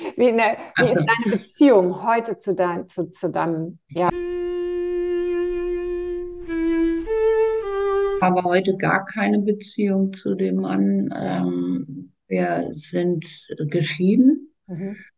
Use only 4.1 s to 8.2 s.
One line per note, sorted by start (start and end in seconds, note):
4.11 6.46 F4
6.47 7.05 E4
7.06 7.62 A4
7.62 8.20 G4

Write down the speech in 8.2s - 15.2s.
habe heute gar keine Beziehung zu dem Mann. Ähm, wir sind geschieden. mhm,